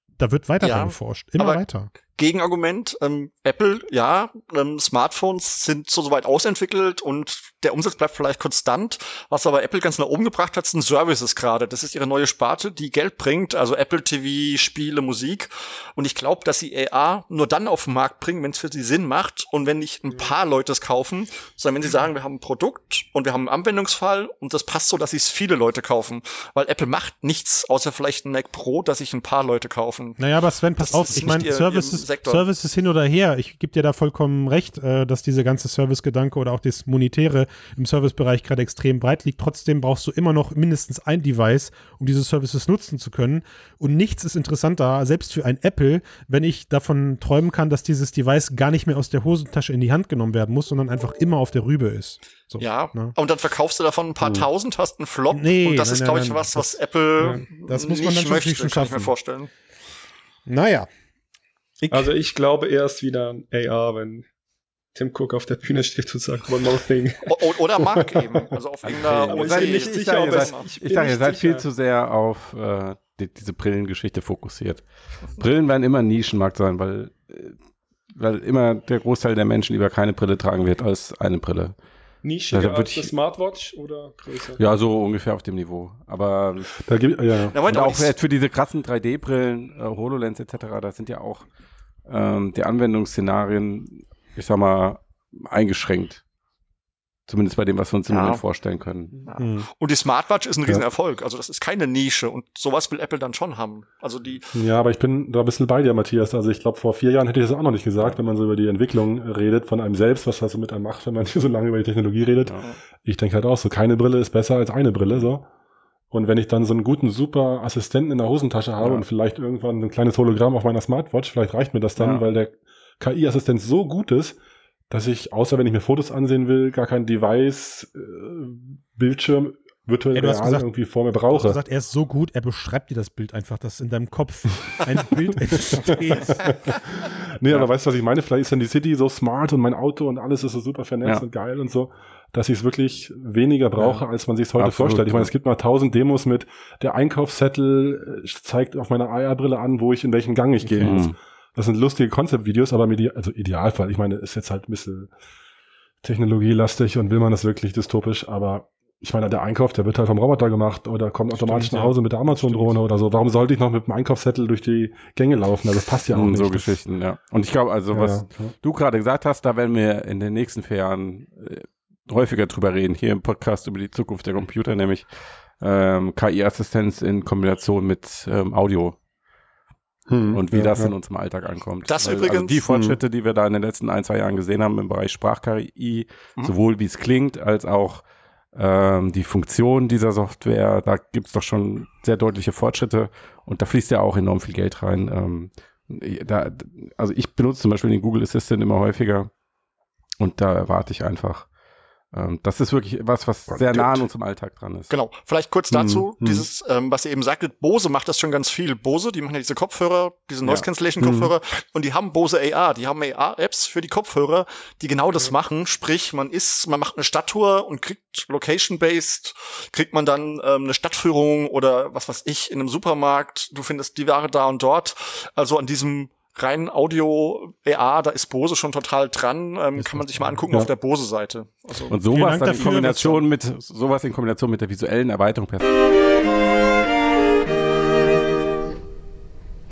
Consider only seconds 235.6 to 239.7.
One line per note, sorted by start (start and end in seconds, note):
235.60 235.92 C4
235.60 236.85 D#4
235.60 236.22 G4
235.60 235.91 D#5
235.92 236.22 A#3
235.92 236.23 D5
236.22 236.84 G#3
236.22 236.85 C5
236.22 237.46 F5
236.85 237.46 A#3
236.85 237.46 D4
236.85 237.16 A#4
237.16 237.47 G#4
237.46 238.70 D#3
237.46 238.70 A#3
237.46 238.71 G4
237.46 238.69 D#5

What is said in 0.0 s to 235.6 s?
da wird weiter Ja, geforscht. Immer weiter. Gegenargument, ähm, Apple, ja, ähm, Smartphones sind so soweit ausentwickelt und der Umsatz bleibt vielleicht konstant. Was aber Apple ganz nach oben gebracht hat, sind Services gerade. Das ist ihre neue Sparte, die Geld bringt, also Apple TV, Spiele, Musik. Und ich glaube, dass sie AR nur dann auf den Markt bringen, wenn es für sie Sinn macht und wenn nicht ein paar Leute es kaufen, sondern wenn sie sagen, wir haben ein Produkt und wir haben einen Anwendungsfall und das passt so, dass es viele Leute kaufen. Weil Apple macht nichts, außer vielleicht ein Mac Pro, dass sich ein paar Leute kaufen. Naja, aber Sven, pass Das auf, ich meine, Services. Services hin oder her, ich gebe dir da vollkommen recht, äh, dass diese ganze Service-Gedanke oder auch das Monetäre im Servicebereich gerade extrem breit liegt. Trotzdem brauchst du immer noch mindestens ein Device, um diese Services nutzen zu können. Und nichts ist interessanter, selbst für ein Apple, wenn ich davon träumen kann, dass dieses Device gar nicht mehr aus der Hosentasche in die Hand genommen werden muss, sondern einfach immer auf der Rübe ist. So, Ja, ne? und dann verkaufst du davon ein paar tausend, hast einen Flop. Nee, und das nein, ist, glaube ich, nein, was, was das- Apple ja, das muss man nicht schon möchte, schon kann ich mir schaffen. vorstellen. Naja. Also ich glaube erst wieder an AR, wenn Tim Cook auf der Bühne steht und sagt One More Thing. O- Oder Mark eben. Also auf irgendeiner ich seid, nicht ich, sicher, seid, ich ich sag, ihr seid viel zu sehr auf äh, die, diese Brillengeschichte fokussiert. Brillen werden immer ein Nischenmarkt sein, weil, äh, weil immer der Großteil der Menschen lieber keine Brille tragen wird als eine Brille. Nischiger Ja, als ich- eine Smartwatch oder größer? Ja, so ungefähr auf dem Niveau. Aber Da gibt, ja. Moment, und auch für diese krassen 3D-Brillen, äh, HoloLens etc., da sind ja auch ähm, die Anwendungsszenarien, ich sag mal, eingeschränkt. Zumindest bei dem, was wir uns im Ja. Moment vorstellen können. Ja. Hm. Und die Smartwatch ist ein Ja. Riesenerfolg. Also das ist keine Nische und sowas will Apple dann schon haben. Also die, Ja, aber ich bin da ein bisschen bei dir, Matthias. Also ich glaube, vor vier Jahren hätte ich das auch noch nicht gesagt, wenn man so über die Entwicklung redet von einem selbst, was das so mit einem macht, wenn man so lange über die Technologie redet. Ich denke halt auch so, keine Brille ist besser als eine Brille, so. Und wenn ich dann so einen guten, super Assistenten in der Hosentasche habe Ja. und vielleicht irgendwann ein kleines Hologramm auf meiner Smartwatch, vielleicht reicht mir das dann, Ja. weil der KI-Assistent so gut ist, dass ich, außer wenn ich mir Fotos ansehen will, gar kein Device, äh, Bildschirm, virtuell hast real gesagt- irgendwie vor mir Du hast brauche. gesagt, er ist so gut, er beschreibt dir das Bild einfach, dass in deinem Kopf ein Bild entsteht. Nee, aber weißt du, was ich meine? Vielleicht ist dann die City so smart und mein Auto und alles ist so super vernetzt Ja. und geil und so. dass ich es wirklich weniger brauche, Ja, als man sich es heute absolut, vorstellt. Ich meine, ja. es gibt mal tausend Demos mit, der Einkaufszettel äh, zeigt auf meiner AR-Brille an, wo ich in welchen Gang ich gehen Okay. muss. Mhm. Das sind lustige Konzeptvideos, aber im Ide also Idealfall, ich meine, ist jetzt halt ein bisschen technologielastig und will man das wirklich dystopisch, aber ich meine, der Einkauf, der wird halt vom Roboter gemacht oder kommt automatisch Stimmt, nach ja. Hause mit der Amazon-Drohne oder so. Warum sollte ich noch mit dem Einkaufszettel durch die Gänge laufen? Also das passt ja auch Mm, nicht. so Geschichten, ja. Und ich glaube, also Ja, was ja. du gerade gesagt hast, da werden wir in den nächsten vier Jahren äh, häufiger drüber reden, hier im Podcast über die Zukunft der Computer, nämlich ähm, KI-Assistenz in Kombination mit ähm, Audio Hm, und wie ja, das ja. in unserem Alltag ankommt. Das Weil, Also übrigens- die Fortschritte, die wir da in den letzten ein, zwei Jahren gesehen haben im Bereich Sprach-KI, Mhm. sowohl wie es klingt, als auch ähm, die Funktion dieser Software, da gibt's doch schon sehr deutliche Fortschritte und da fließt ja auch enorm viel Geld rein. Ähm, da, also ich benutze zum Beispiel den Google Assistant immer häufiger und da erwarte ich einfach. Ähm, das ist wirklich was, was sehr nah an unserem Alltag dran ist. Genau. Vielleicht kurz Mhm, dazu, mhm. dieses, ähm, was ihr eben sagtet, Bose macht das schon ganz viel. Bose, die machen ja diese Kopfhörer, diese Noise. Cancellation Kopfhörer und die haben Bose AR, die haben AR-Apps für die Kopfhörer, die genau das machen. Sprich, man ist, man macht eine Stadttour und kriegt Location-based, kriegt man dann ähm, eine Stadtführung oder was weiß ich, in einem Supermarkt, du findest die Ware da und dort. Also an diesem rein Audio AR, da ist Bose schon total dran. Ähm, kann man sich mal angucken Ja. auf der Bose-Seite. Also, Und sowas dann in Kombination mit sowas in Kombination mit der visuellen Erweiterung per